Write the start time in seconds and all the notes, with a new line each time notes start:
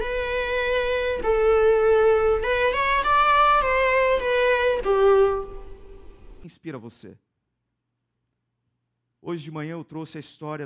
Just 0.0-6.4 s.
0.00 B4
1.23 A4
2.43 B4
2.73 C#5
3.03 D5
3.61 C5
4.19 B4
4.84 G4